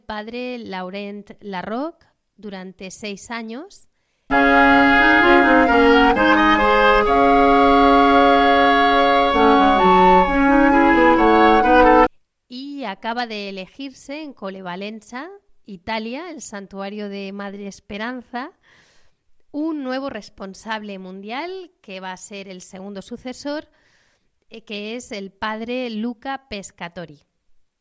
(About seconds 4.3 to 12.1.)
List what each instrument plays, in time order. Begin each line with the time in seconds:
4.30 bassoon C#3, clarinet C#4, oboe G#4, flute F5
4.98 clarinet D#4
5.21 bassoon C#4, clarinet F4
5.42 bassoon C4, clarinet D#4
5.67 bassoon A#3, clarinet C#4, oboe A#4
5.91 flute F#5
6.13 bassoon G#3, clarinet D#4, oboe C5, flute G#5
6.36 oboe D#5
6.57 clarinet G#4, oboe C5
7.05 bassoon C#4, oboe C#5, flute F5
9.33 bassoon A3, clarinet C#4, flute F#5
9.58 bassoon G#3
9.75 clarinet F#4, flute A5
9.82 bassoon F#3
10.24 bassoon C#4, clarinet C#4, flute G#5
10.48 clarinet D#4
10.71 clarinet E4, oboe G#4
10.93 bassoon B3
11.16 bassoon A3, oboe C#5, flute F#5
11.61 bassoon B3, clarinet D#4, oboe B4
11.84 oboe A4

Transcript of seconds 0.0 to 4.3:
padre Laurent Larroque durante seis años